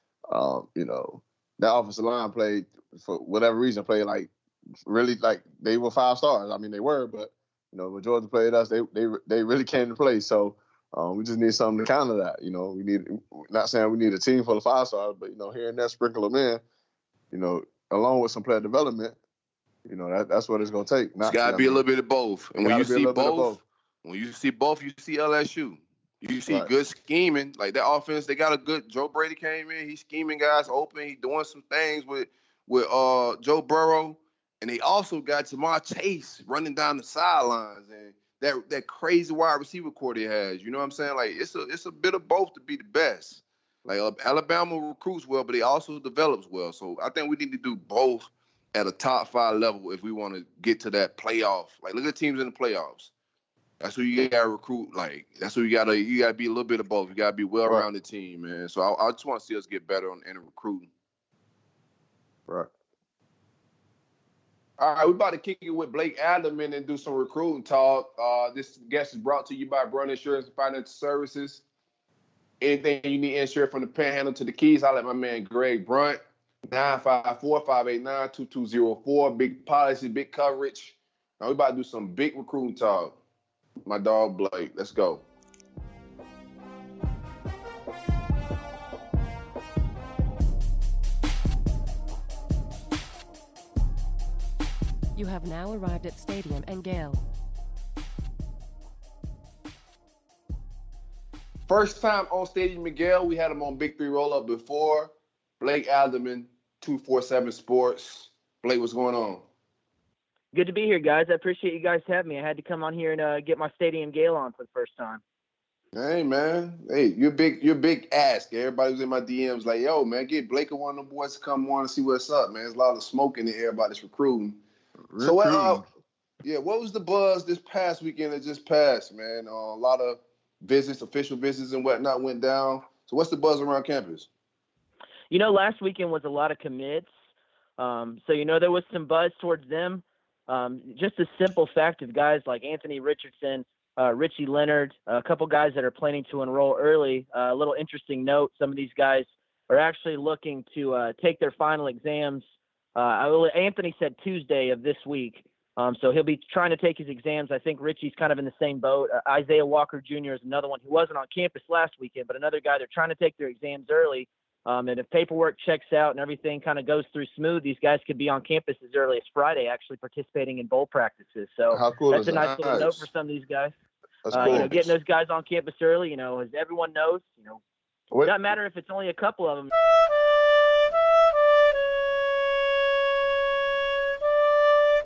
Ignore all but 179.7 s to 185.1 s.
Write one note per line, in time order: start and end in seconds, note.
179.70 180.08 E5
180.08 180.90 D5
180.91 181.32 E5
181.32 181.72 D5
181.72 184.19 C#5
184.20 185.02 D5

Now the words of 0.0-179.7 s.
Um, you know, that offensive line played for whatever reason played like really like they were five stars. I mean, they were, but you know, when Georgia played us, they they they really came to play. So. Um, we just need something to counter that. You know, we need not saying we need a team full of five stars, but you know, here and there sprinkle them in. You know, along with some player development. You know, that, that's what it's gonna take. It's Not- got to be a little bit of both. And when you see little bit of both, both. when you see both, you see LSU. You see Right. good scheming. Like that offense, they got a good. Joe Brady came in. He's scheming guys open. He's doing some things with with uh Joe Burrow, and they also got Ja'Marr Chase running down the sidelines and that that crazy wide receiver core he has. You know what I'm saying? Like it's a it's a bit of both to be the best. Like uh, Alabama recruits well, but he also develops well. So I think we need to do both at a top five level if we want to get to that playoff. Like look at teams in the playoffs. That's who you gotta recruit. Like that's who you gotta you gotta be a little bit of both. You gotta be well rounded team, man. So I, I just want to see us get better on in recruiting. Right. All right, we're about to kick it with Blake Alderman and do some recruiting talk. Uh, this guest is brought to you by Brown Insurance and Financial Services. Anything you need insured from the panhandle to the keys, I'll let my man Greg Brunt. 954-589-2204. Big policy, big coverage. Now we're about to do some big recruiting talk. My dog Blake. Let's go. You have now arrived at Stadium and Gale. First time on Stadium Miguel. We had him on Big Three Roll Up before. Blake Alderman, 247 Sports. Blake, what's going on? Good to be here, guys. I appreciate you guys having me. I had to come on here and uh, get my Stadium Gale on for the first time. Hey man, hey, you're big. You're big ask. Everybody was in my DMs like, "Yo, man, get Blake and one of them boys to come on and see what's up, man." There's a lot of smoke in the air about this recruiting. So what? Uh, yeah, what was the buzz this past weekend that just passed, man? Uh, a lot of visits, official visits, and whatnot went down. So what's the buzz around campus? You know, last weekend was a lot of commits. Um, so, you know, there was some buzz towards them. Um, just the simple fact of guys like Anthony Richardson, uh, Richie Leonard, a couple guys that are planning to enroll early. Uh, a little interesting note some of these guys are actually looking to uh, take their final exams. Uh, will, Anthony said Tuesday of this week. Um, so he'll be trying to take his exams. I think Richie's kind of in the same boat. Uh, Isaiah Walker Jr. is another one who wasn't on campus last weekend, but another guy they're trying to take their exams early. Um, and if paperwork checks out and everything kind of goes through smooth, these guys could be on campus as early as Friday, actually participating in bowl practices. So cool that's a nice that? little note for some of these guys. That's Uh, cool. you know, getting those guys on campus early. You know, as everyone knows, you know, It doesn't matter if it's only a couple of them.